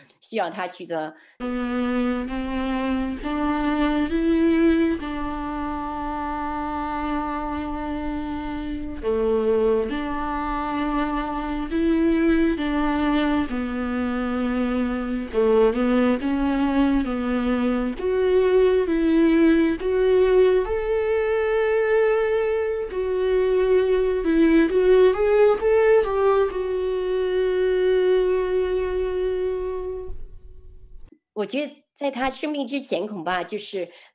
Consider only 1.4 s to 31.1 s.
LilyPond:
\new Staff \with { instrumentName = "viola" } { \time 4/4 \tempo 4 = 67 b4 c'4 d'4 e'4 | d'1~ | d'8 a4 d'2 e'8~ | e'8 d'4 b2 a8 |
b8 cis'4 b4 fis'4 e'8~ | e'8 fis'4 a'2~ a'8 | fis'4. e'8 fis'8 gis'8 a'8 g'8 | fis'1 | }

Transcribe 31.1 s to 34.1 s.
我觉得在他生病之前，恐怕就是